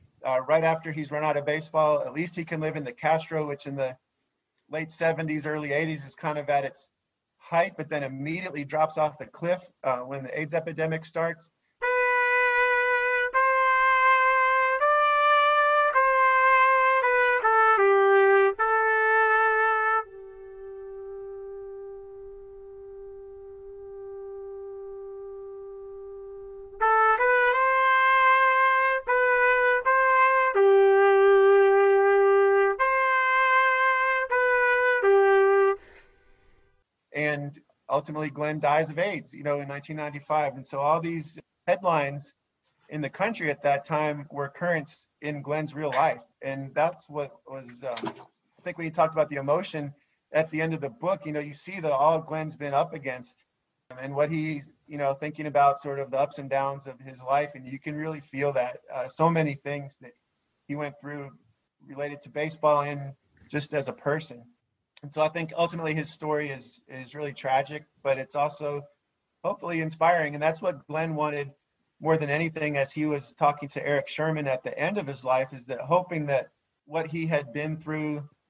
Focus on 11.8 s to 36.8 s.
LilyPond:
\new Staff \with { instrumentName = "trumpet" } { \time 4/4 \tempo 4 = 80 b'2 c''2 | d''4. c''4. b'8 a'8 | g'4 a'2 g'4~ | g'1~ |
g'1 | a'8 b'8 c''2 b'4 | c''4 g'2. | c''2 b'4 g'4 | }